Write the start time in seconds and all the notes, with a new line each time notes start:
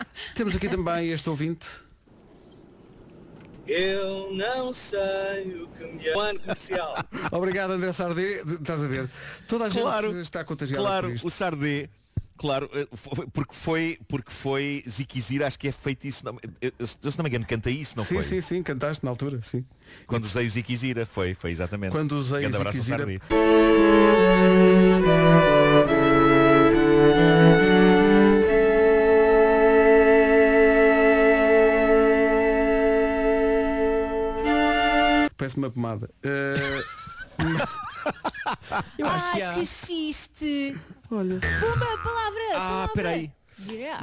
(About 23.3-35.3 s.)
23.30 A3 E4 A4 C#5
23.75 G#3
24.13 F#3 F#4
24.99 E3 B4 D5
25.46 D3
25.85 C#3 E4 A4 E5
26.74 D3 F#5
27.15 E3 D4
27.37 C#4
27.58 F#3 D4
27.99 G3
28.46 A3 C#4 E5
34.43 D4 F5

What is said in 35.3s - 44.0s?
parece uma pomada. Eh, Eu acho que Ai, há. que xiste. Olha. Uma palavra. Ah, palavra. peraí. Yeah.